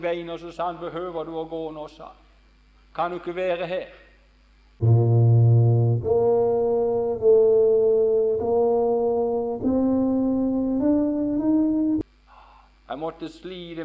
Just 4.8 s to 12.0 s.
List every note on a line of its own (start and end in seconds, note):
4.81 6.01 A#2
6.03 7.19 A#3
7.19 8.39 A3
8.40 9.60 A#3
9.63 10.80 C4
10.80 11.38 D4
11.38 11.98 D#4